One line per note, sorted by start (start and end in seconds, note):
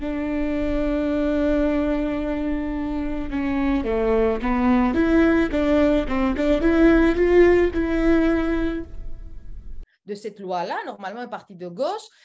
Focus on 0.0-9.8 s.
0.00 3.30 D4
3.30 3.84 C#4
3.84 4.39 A3
4.42 4.94 B3
4.94 5.49 E4
5.51 6.06 D4
6.08 6.35 C4
6.37 6.61 D4
6.61 7.15 E4
7.15 7.70 F4
7.73 8.83 E4